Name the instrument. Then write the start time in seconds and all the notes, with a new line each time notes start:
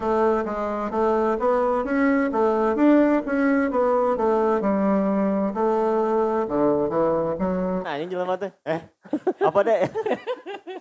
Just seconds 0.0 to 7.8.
bassoon
0.00 A3
0.44 G#3
0.91 A3
1.39 B3
1.84 C#4
2.32 A3
2.75 D4
3.26 C#4
3.70 B3
4.17 A3
4.60 G3
5.54 A3
6.48 D3
6.89 E3
7.38 F#3